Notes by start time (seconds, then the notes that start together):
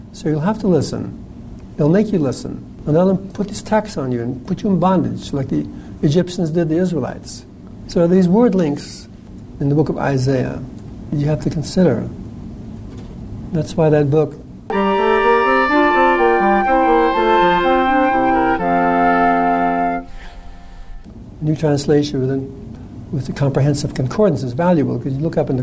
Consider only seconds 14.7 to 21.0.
14.70 G3 G4 D5 A#5
14.96 A3
15.22 A#3
15.44 C4
15.68 D4 F4 A5
15.93 C4
16.17 A#3 G5
16.39 G3
16.65 C4 E4 C5
16.85 A#3
17.12 A3 F4 A5
17.40 F3
17.62 C4 G5
17.86 D4
18.09 C3 E4
18.33 A#4
18.57 F3 C4 A4 F5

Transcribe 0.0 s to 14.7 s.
So you'll have to listen. He'll make you listen. And they'll put this tax on you and put you in bondage like the Egyptians did the Israelites. So these word links in the book of Isaiah you have to consider. That's why that book,